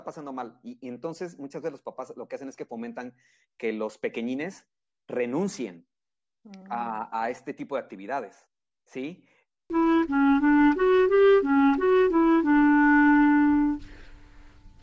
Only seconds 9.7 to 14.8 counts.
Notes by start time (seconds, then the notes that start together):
9.70 E4
10.08 C#4
10.40 D4
10.75 F#4
11.08 G4
11.42 C#4
11.77 F#4
12.09 E4
12.42 D4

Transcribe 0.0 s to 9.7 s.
pasando mal. Y, entonces muchas veces los papás lo que hacen es que fomentan que los pequeñines renuncien a, mm. a, este tipo de actividades, ¿sí?